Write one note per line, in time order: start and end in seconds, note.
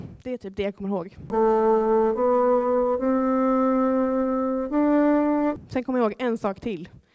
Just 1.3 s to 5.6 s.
1.30 2.14 A3
2.14 2.98 B3
2.98 4.69 C4
4.69 5.55 D4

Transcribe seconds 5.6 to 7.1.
Sen kommer jag ihåg en sak till.